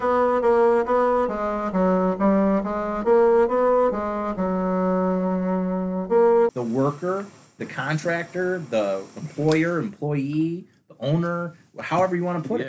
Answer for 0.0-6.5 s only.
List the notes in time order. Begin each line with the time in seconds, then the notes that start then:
0.00 B3
0.41 A#3
0.85 B3
1.27 G#3
1.72 F#3
2.19 G3
2.63 G#3
3.04 A#3
3.48 B3
3.91 G#3
4.36 F#3
6.08 A#3